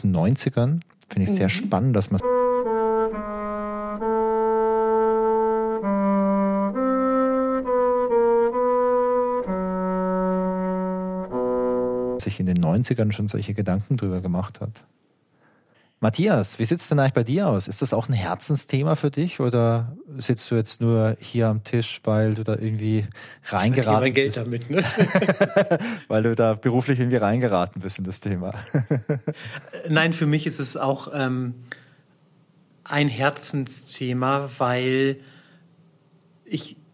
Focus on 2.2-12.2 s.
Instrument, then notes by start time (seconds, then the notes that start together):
bassoon
2.20 B3
2.63 A3
3.12 G#3
3.99 A3
5.81 G3
6.72 C4
7.64 B3
8.08 A#3
8.51 B3
9.46 F#3
11.29 B2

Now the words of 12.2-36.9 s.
sich in den 90ern schon solche Gedanken drüber gemacht hat. Matthias, wie sieht's denn eigentlich bei dir aus? Ist das auch ein Herzensthema für dich oder sitzt du jetzt nur hier am Tisch, weil du da irgendwie reingeraten mein Geld damit, ne? weil du da beruflich irgendwie reingeraten bist in das Thema. Nein, für mich ist es auch ähm, ein Herzensthema, weil ich